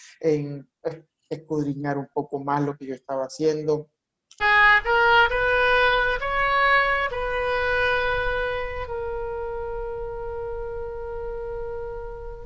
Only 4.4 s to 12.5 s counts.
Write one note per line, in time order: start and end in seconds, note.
4.40 4.80 G#4
4.84 5.29 A#4
5.30 6.19 B4
6.20 7.09 C#5
7.11 8.87 B4
8.87 12.46 A#4